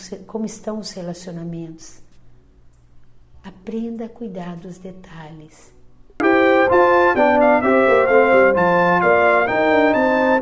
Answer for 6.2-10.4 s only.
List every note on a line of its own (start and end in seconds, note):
6.20 6.67 E4
6.20 6.67 G4
6.20 7.14 C5
6.20 6.69 G5
6.69 7.15 F4
6.69 7.14 F4
6.69 7.15 A5
7.14 7.61 B3
7.14 7.63 D4
7.14 7.61 D5
7.14 7.39 G5
7.40 7.61 F5
7.61 7.85 C4
7.61 8.08 G4
7.61 9.01 C5
7.61 8.06 E5
7.87 8.08 A#3
8.06 8.31 A3
8.06 8.53 C4
8.06 8.53 F5
8.32 8.55 G3
8.53 9.02 F3
8.53 9.46 F4
8.53 9.01 A5
9.01 9.48 A#3
9.01 9.47 D5
9.01 9.47 F5
9.46 10.39 D#4
9.46 9.70 D#4
9.46 9.95 A#4
9.46 9.93 G5
9.70 9.93 D4
9.93 10.40 C4
9.93 10.41 C5
9.93 10.40 A5